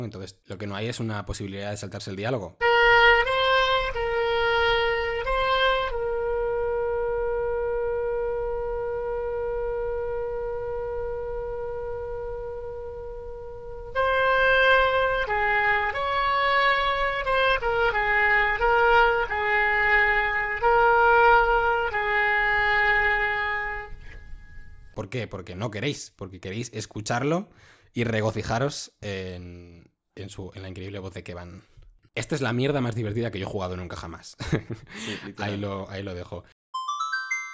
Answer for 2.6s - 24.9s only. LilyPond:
\new Staff \with { instrumentName = "oboe" } { \time 4/4 \tempo 4 = 90 ais'4 c''4 ais'2 | c''4 ais'2.~ | ais'1~ | ais'1~ |
ais'4 c''2 gis'4 | cis''2 c''8 ais'8 gis'4 | ais'4 gis'2 ais'4~ | ais'4 gis'2. | }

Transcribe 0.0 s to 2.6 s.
Entonces, lo que no hay es una posibilidad de saltarse el diálogo.